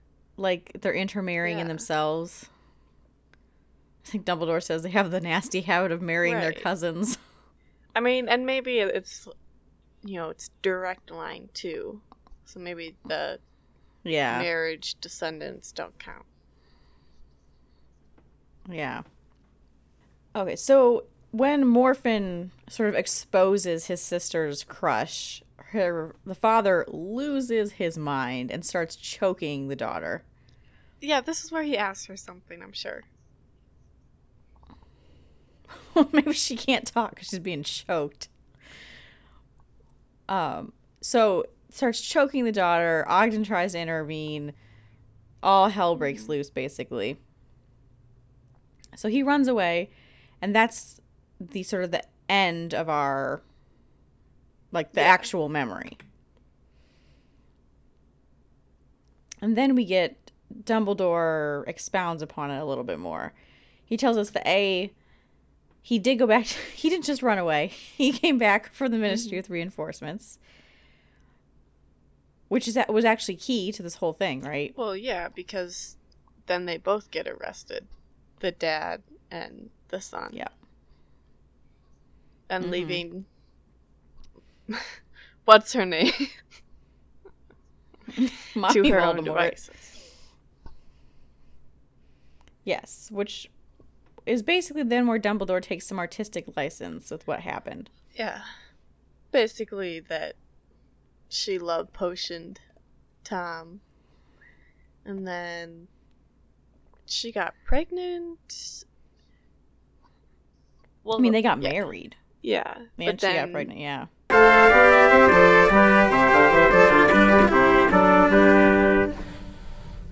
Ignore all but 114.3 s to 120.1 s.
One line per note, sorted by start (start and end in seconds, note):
114.30 114.71 A3
114.30 114.70 A4
114.30 114.69 C5
114.30 114.91 F5
114.69 115.10 B3
114.69 115.30 G4
114.69 115.09 D5
114.91 115.27 E5
115.10 115.30 C4
115.10 115.70 C5
115.27 115.69 F3
115.27 115.70 A4
115.27 116.07 D5
115.69 116.09 G3
115.69 116.70 G4
115.69 116.11 B4
116.09 116.29 C3
116.09 117.09 C5
116.09 116.31 E5
116.32 116.50 D3
116.32 116.53 F5
116.50 116.70 E3
116.50 116.70 E5
116.70 116.88 F3
116.70 116.89 A4
116.70 117.50 D5
116.88 117.08 D3
116.88 117.09 F4
117.09 117.51 G3
117.09 117.29 D4
117.09 117.49 B4
117.29 117.39 G4
117.42 117.48 F4
117.48 117.90 C3
117.48 117.88 E4
117.48 117.91 G4
117.48 117.91 C5
117.90 118.28 F#3
117.90 119.11 D4
117.90 118.30 A4
117.90 118.31 D5
118.28 119.08 G3
118.28 119.11 G4
118.28 119.11 B4